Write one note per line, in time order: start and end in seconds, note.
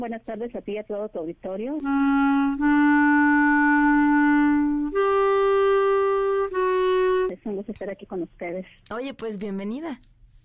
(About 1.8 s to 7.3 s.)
1.80 2.57 C#4
2.57 4.91 D4
4.91 6.49 G4
6.50 7.29 F#4